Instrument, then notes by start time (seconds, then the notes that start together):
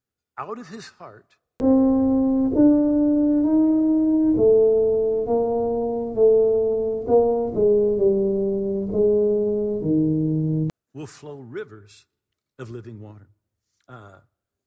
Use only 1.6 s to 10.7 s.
tuba
1.60 C4
2.55 D4
3.43 D#4
4.36 A3
5.27 A#3
6.15 A3
7.07 A#3
7.54 G#3
7.97 G3
8.92 G#3
9.81 D#3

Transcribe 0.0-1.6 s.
out of his heart